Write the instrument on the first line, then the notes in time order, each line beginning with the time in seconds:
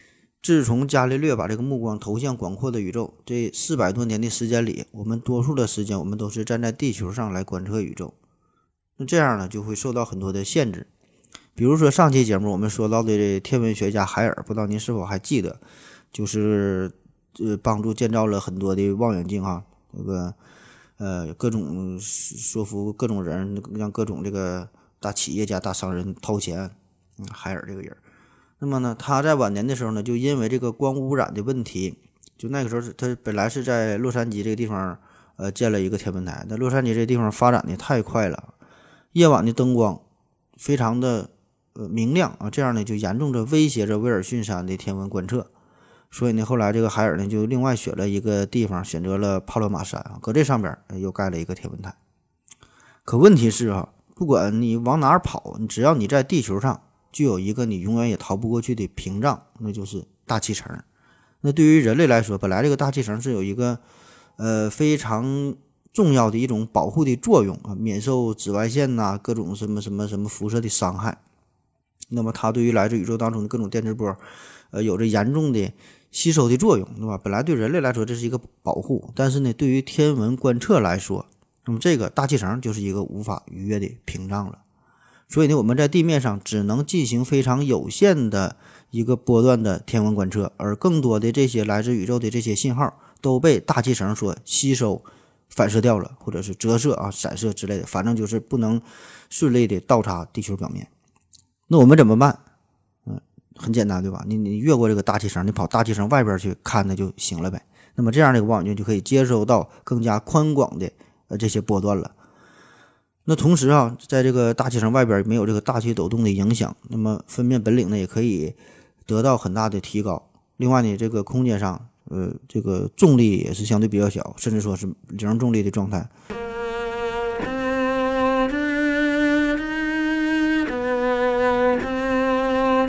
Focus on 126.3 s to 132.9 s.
cello
126.30 A#3
127.45 C4
128.50 D4
129.57 D#4
130.68 B3
131.83 C4